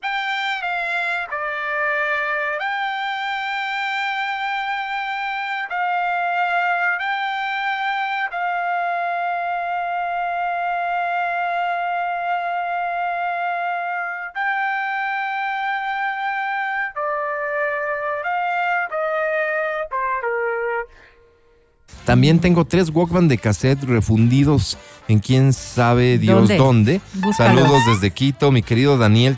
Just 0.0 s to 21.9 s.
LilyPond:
\new Staff \with { instrumentName = "trumpet" } { \time 4/4 \tempo 4 = 92 g''4 f''4 d''2 | g''1~ | g''8. f''2 g''4~ g''16~ | g''8. f''2.~ f''16~ |
f''1~ | f''2 g''2~ | g''2 d''2 | f''4 dis''4. c''8 ais'4 | }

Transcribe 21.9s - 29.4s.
También tengo tres Walkman de cassette refundidos en quién sabe Dios ¿Dónde? Saludos desde Quito, mi querido Daniel.